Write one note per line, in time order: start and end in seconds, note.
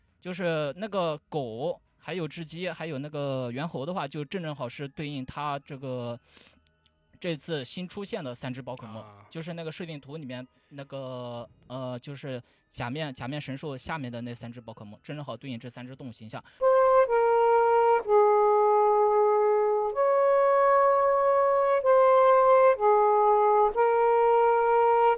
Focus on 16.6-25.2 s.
16.60 17.06 C5
17.06 18.01 A#4
18.04 19.92 G#4
19.92 21.83 C#5
21.83 22.75 C5
22.75 23.70 G#4
23.74 25.17 A#4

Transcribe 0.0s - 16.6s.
就是那个狗。还有只鸡，还有那个猿猴的话，就正正好是对应它这个这次新出现的三只宝可梦，啊就是那个设定图里面那个呃，就是假面假面神兽下面的那三只宝可梦，正正好对应这三只动物形象。